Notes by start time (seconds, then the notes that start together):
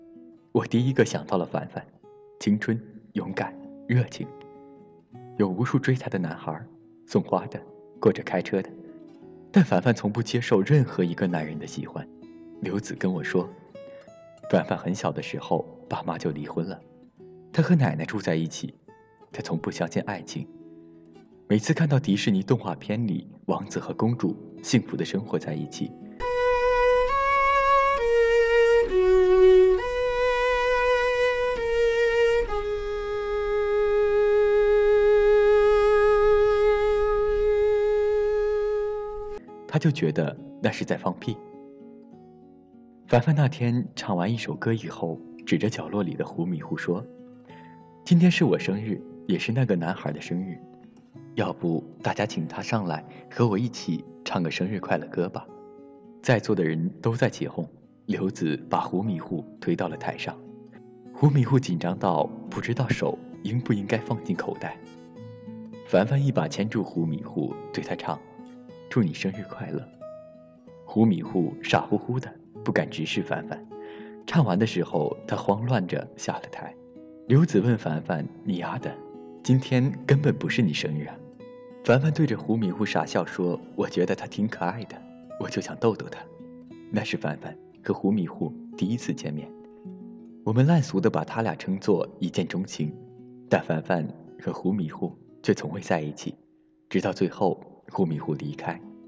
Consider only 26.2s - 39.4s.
26.20 B4
27.08 C#5
27.97 A#4
28.89 F#4
29.77 B4
31.56 A#4
32.48 G#4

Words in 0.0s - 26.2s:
我第一个想到了凡凡，青春、勇敢、热情，有无数追她的男孩，送花的，或者开车的。但凡凡从不接受任何一个男人的喜欢。刘子跟我说，凡凡很小的时候，爸妈就离婚了，他和奶奶住在一起，他从不相信爱情。每次看到迪士尼动画片里王子和公主幸福的生活在一起，